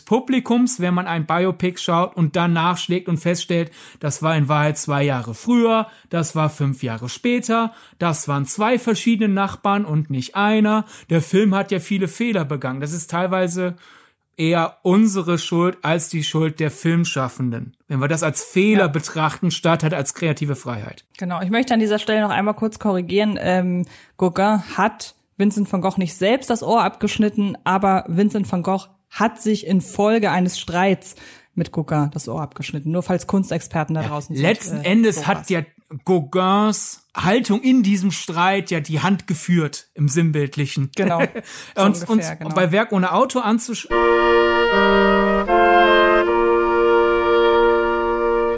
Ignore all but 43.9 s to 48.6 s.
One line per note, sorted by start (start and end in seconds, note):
43.90 44.68 A#3
43.90 44.66 F4
43.90 45.44 A#4
43.90 44.67 D5
44.68 45.46 G3
44.68 45.46 G4
44.68 45.46 D#5
45.46 46.24 A3
45.46 48.57 F4
45.46 46.24 C5
45.46 45.84 F5
45.84 46.23 D#5
46.25 48.57 A#3
46.25 48.57 A#4
46.25 48.57 D5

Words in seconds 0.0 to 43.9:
Publikums, wenn man ein Biopic schaut und dann nachschlägt und feststellt, das war in Wahrheit zwei Jahre früher, das war fünf Jahre später, das waren zwei verschiedene Nachbarn und nicht einer. Der Film hat ja viele Fehler begangen. Das ist teilweise eher unsere Schuld als die Schuld der Filmschaffenden. Wenn wir das als Fehler ja. betrachten, statt halt als kreative Freiheit. Genau, ich möchte an dieser Stelle noch einmal kurz korrigieren. Ähm, Gauguin hat Vincent van Gogh nicht selbst das Ohr abgeschnitten, aber Vincent van Gogh hat sich infolge eines Streits mit Gauguin das Ohr abgeschnitten. Nur falls Kunstexperten da draußen ja, sind. Letzten äh, Endes sowas. hat ja Gauguins Haltung in diesem Streit ja die Hand geführt im Sinnbildlichen. Genau. So und, ungefähr, und genau. bei Werk ohne Auto anzusch